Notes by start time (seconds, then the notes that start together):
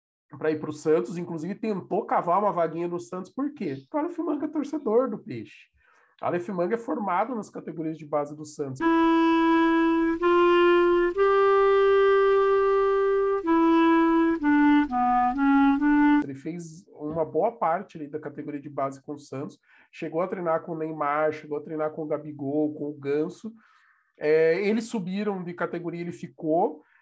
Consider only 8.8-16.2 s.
8.80 E4
10.19 F4
11.14 G4
13.43 E4
14.39 D4
14.87 B3
15.33 C#4
15.77 D4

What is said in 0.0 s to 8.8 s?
para ir para o Santos, inclusive tentou cavar uma vaguinha no Santos, por quê? Porque o Aleph Manga é torcedor do Peixe. Aleph Manga é formado nas categorias de base do Santos.